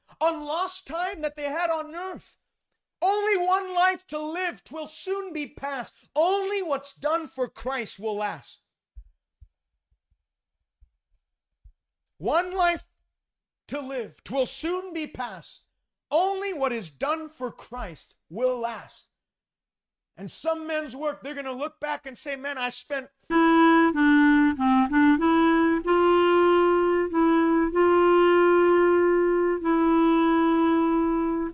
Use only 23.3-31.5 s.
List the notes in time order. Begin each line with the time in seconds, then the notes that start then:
23.30 E4
23.93 D4
24.56 C4
24.89 D4
25.17 E4
25.84 F4
27.09 E4
27.72 F4
29.61 E4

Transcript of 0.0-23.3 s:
on lost time that they had on earth. Only one life to live twill soon be past. Only what's done for Christ will last. One life to live, twill soon be past. Only what is done for Christ will last. And some men's work, they're going to look back and say, Man, I spent